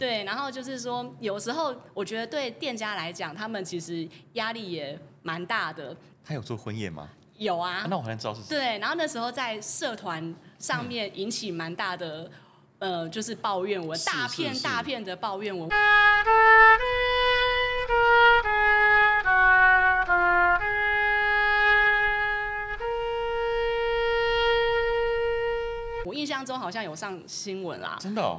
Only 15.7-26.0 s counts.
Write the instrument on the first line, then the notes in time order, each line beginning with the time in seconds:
oboe
15.70 G#4
16.25 A4
16.79 B4
17.88 A#4
18.43 G#4
19.24 F#4
20.07 F4
20.59 G#4
22.80 A#4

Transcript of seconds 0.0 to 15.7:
对，然后就是说，有时候我觉得对店家来讲，他们其实压力也蛮大的。他有做婚宴吗？有啊。啊那我好像知道是谁。对，然后那时候在社团上面引起蛮大的，嗯、呃，就是抱怨文，大片大片的抱怨文。